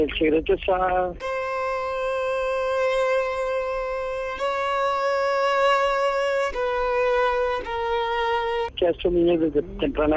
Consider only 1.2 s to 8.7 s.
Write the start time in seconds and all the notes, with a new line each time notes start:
1.20 C5
4.38 C#5
6.54 B4
7.64 A#4